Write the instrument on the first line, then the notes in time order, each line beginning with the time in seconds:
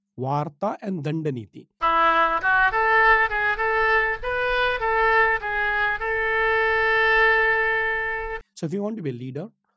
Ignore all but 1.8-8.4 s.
oboe
1.81 E4
2.41 F#4
2.71 A4
3.29 G#4
3.57 A4
4.22 B4
4.80 A4
5.41 G#4
5.99 A4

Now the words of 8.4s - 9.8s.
So if you want to be a leader,